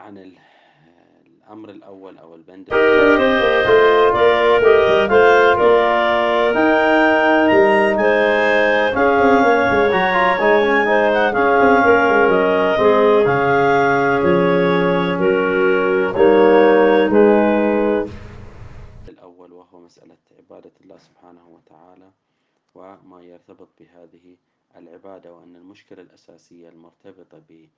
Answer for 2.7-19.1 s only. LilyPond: <<
  \new Staff \with { instrumentName = "clarinet" } { \time 4/4 \tempo 4 = 125 dis''2. d''4 | dis''4 f''4 d''2 | g''2 ais''4 gis''4~ | gis''4 f''2 ais''4 |
gis''4. fis''8 f''2 | dis''2 f''2 | cis''2 ais'2 | cis''2 b'2 | }
  \new Staff \with { instrumentName = "clarinet" } { \time 4/4 ais'4 c''2 ais'4~ | ais'4 c''4 ais'2~ | ais'2. c''4~ | c''4 gis'4 cis''2~ |
cis''4 c''4 gis'4 ais'4~ | ais'4 gis'2.~ | gis'2 fis'2 | dis'1 | }
  \new Staff \with { instrumentName = "trombone" } { \time 4/4 g'2 f'2 | g'4 f'2. | dis'1~ | dis'4 cis'2 fis'8 f'8 |
dis'8 cis'8 dis'4 cis'2~ | cis'4 c'4 cis'2~ | cis'1 | ais2 gis2 | }
  \new Staff \with { instrumentName = "tuba" } { \time 4/4 dis'8 d'8 c'8 ais8 a4 ais4 | a8 g8 a4 ais2 | dis'2 g4 gis4~ | gis4 cis'8 c'8 ais8 gis8 fis4 |
gis2 cis'8 c'8 ais8 gis8 | fis4 gis4 cis2 | f2 fis2 | g2 gis2 | }
>>